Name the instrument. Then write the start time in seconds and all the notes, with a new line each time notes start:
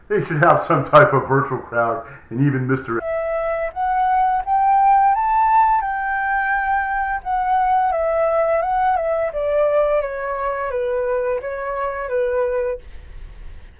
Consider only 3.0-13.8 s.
flute
3.00 E5
3.72 F#5
4.45 G5
5.14 A5
5.81 G5
7.23 F#5
7.92 E5
8.62 F#5
8.96 E5
9.32 D5
10.01 C#5
10.70 B4
11.41 C#5
12.09 B4